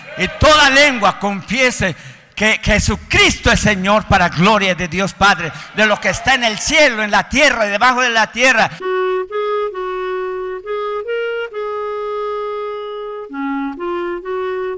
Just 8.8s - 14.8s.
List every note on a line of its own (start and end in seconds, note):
8.80 9.25 F#4
9.29 9.71 G#4
9.71 10.61 F#4
10.63 11.04 G#4
11.04 11.49 A#4
11.51 13.29 G#4
13.29 13.74 C#4
13.76 14.21 F4
14.21 14.78 F#4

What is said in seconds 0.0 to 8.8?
y toda lengua confiese que Jesucristo es Señor para gloria de Dios Padre, de lo que está en el cielo, en la tierra y debajo de la tierra.